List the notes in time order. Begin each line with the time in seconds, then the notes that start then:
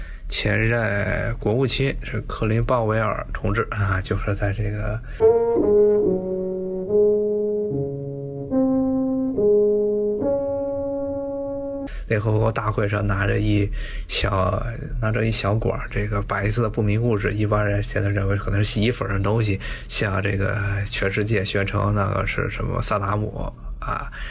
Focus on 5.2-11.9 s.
5.20 A#3
5.61 G#3
6.04 F#3
6.87 G#3
7.70 C#3
8.51 C4
9.36 G#3
10.21 C#4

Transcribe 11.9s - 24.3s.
联合国大会上拿着一小拿着一小管这个白色的不明物质，一般人现在认为可能是洗衣粉的东西，向这个全世界宣称那个是什么萨达姆啊